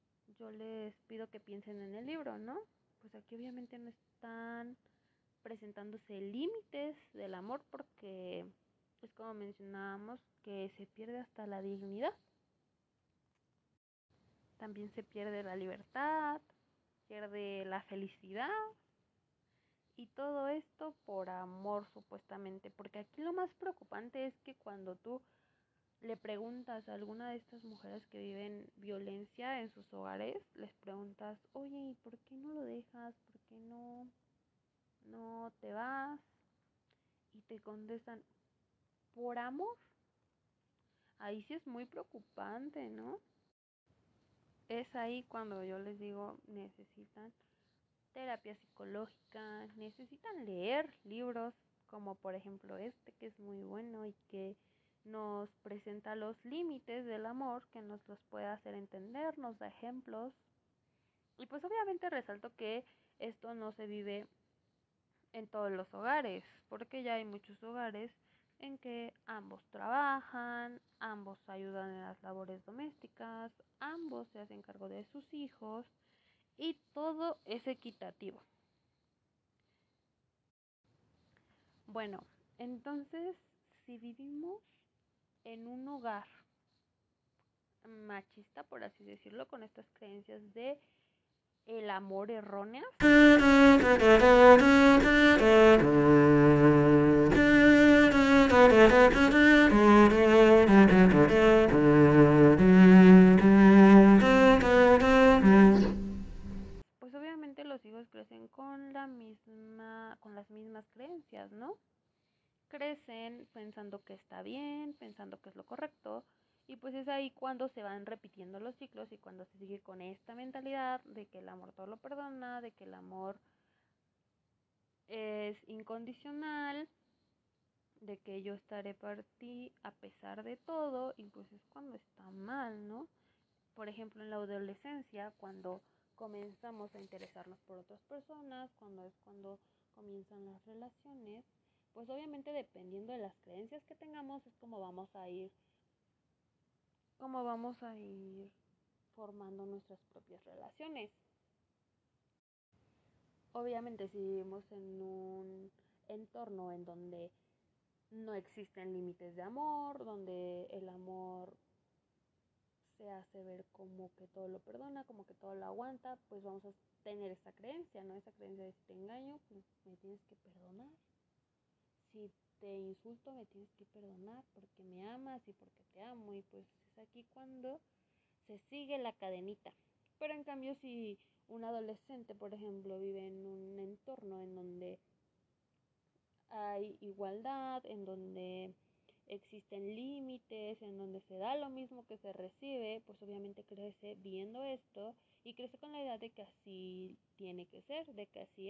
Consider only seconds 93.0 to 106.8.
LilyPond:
\new Staff \with { instrumentName = "cello" } { \time 4/4 \tempo 4 = 150 d'4 cis'4 b8 a8 b4 | cis'4 d'4 a4 d4~ | d2~ d8. d'4~ d'16~ | d'8. cis'4 b8 a8 b8 cis'8 d'16~ |
d'8. gis4 a4. g8 fis16~ | fis16 d8 a4 d2~ d16 | fis2 g2 | c'4 b4 c'4 g4 | }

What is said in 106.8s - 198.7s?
pues obviamente los hijos crecen con la misma con las mismas creencias, ¿no? crecen pensando que está bien, pensando que es lo correcto, y pues es ahí cuando se van repitiendo los ciclos y cuando se sigue con esta mentalidad de que el amor todo lo perdona, de que el amor es incondicional, de que yo estaré por ti a pesar de todo, y pues es cuando está mal, ¿no? Por ejemplo, en la adolescencia, cuando comenzamos a interesarnos por otras personas, cuando es cuando comienzan las relaciones, pues obviamente dependiendo de las creencias que tengamos es como vamos a ir como vamos a ir formando nuestras propias relaciones. Obviamente si vivimos en un entorno en donde no existen límites de amor, donde el amor se hace ver como que todo lo perdona, como que todo lo aguanta, pues vamos a tener esa creencia, ¿no? Esa creencia de si te engaño, pues me tienes que perdonar si te insulto me tienes que perdonar porque me amas y porque te amo y pues es aquí cuando se sigue la cadenita. Pero en cambio si un adolescente, por ejemplo, vive en un entorno en donde hay igualdad, en donde existen límites, en donde se da lo mismo que se recibe, pues obviamente crece viendo esto y crece con la idea de que así tiene que ser, de que así